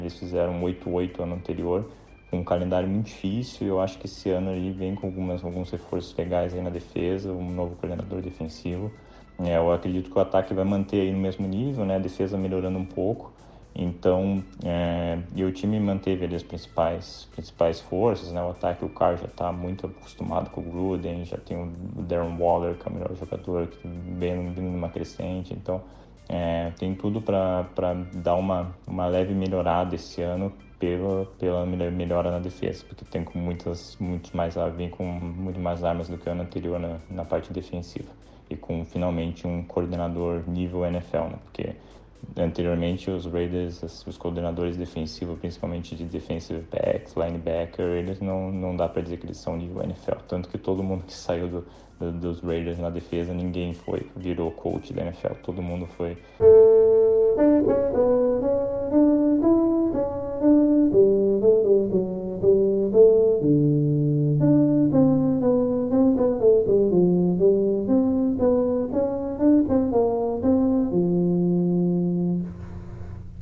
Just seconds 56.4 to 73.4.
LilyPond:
\new Staff \with { instrumentName = "tuba" } { \time 4/4 \tempo 4 = 120 a2 d'8 cis'8 b4 | cis'4 d'4 e'4 cis'4 | d'4 g4 a8 g8 fis4 | g4 a4 d2 |
d'4 c'4 b4 c'8 b8 | a8 g8 f4 g4 c'4 | b4 cis'4 d'8 c'8 ais4 | c'4 f2. | }